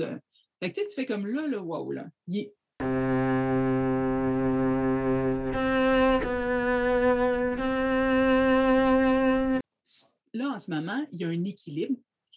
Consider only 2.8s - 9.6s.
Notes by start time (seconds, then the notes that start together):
2.80 C3
5.53 C4
6.23 B3
7.57 C4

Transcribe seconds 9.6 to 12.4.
là, en ce moment, il y a un équilibre.